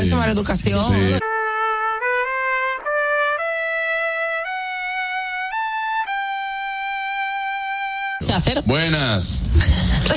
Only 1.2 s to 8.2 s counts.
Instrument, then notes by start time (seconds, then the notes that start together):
trumpet
1.20 A4
2.01 B4
2.25 C5
2.84 D5
3.37 E5
4.44 F#5
5.51 A5
6.06 G5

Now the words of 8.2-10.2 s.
sé hacer. Buenas.